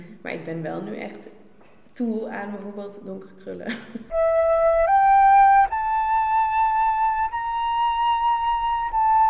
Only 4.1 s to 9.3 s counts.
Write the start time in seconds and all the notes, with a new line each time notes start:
4.10 E5
4.86 G5
5.70 A5
7.30 A#5
8.91 A5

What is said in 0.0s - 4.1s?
Maar ik ben wel nu echt toe aan bijvoorbeeld donkere krullen.